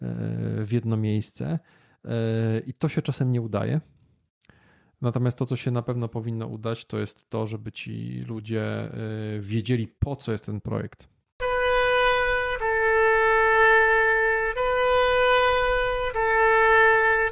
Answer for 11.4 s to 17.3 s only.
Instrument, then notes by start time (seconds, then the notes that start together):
oboe
11.40 B4
12.60 A4
14.55 B4
16.14 A4